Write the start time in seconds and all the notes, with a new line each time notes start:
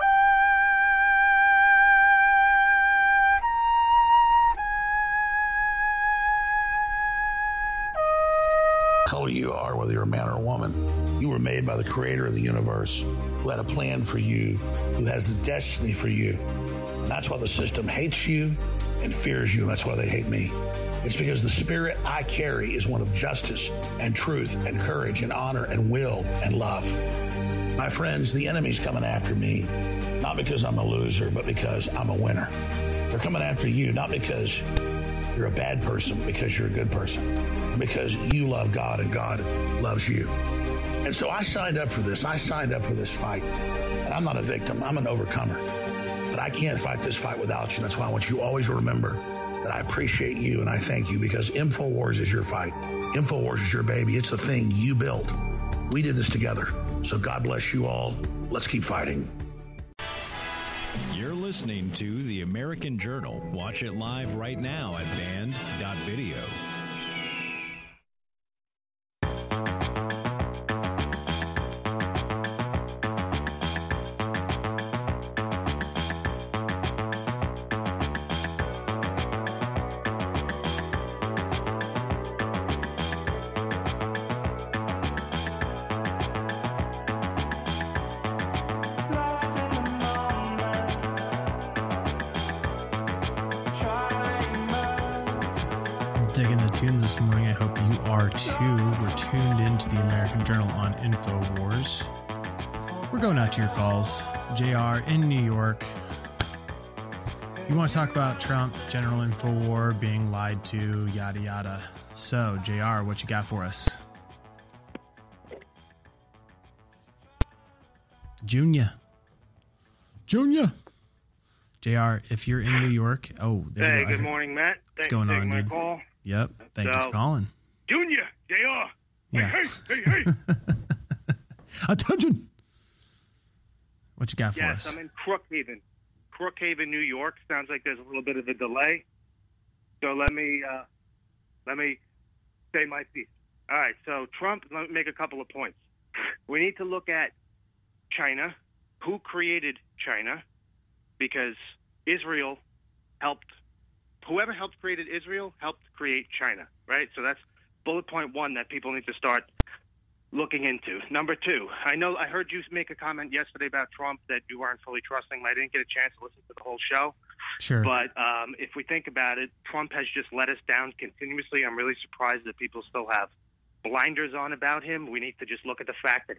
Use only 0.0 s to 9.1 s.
0.00 G5
3.41 A#5
4.56 G#5
7.95 D#5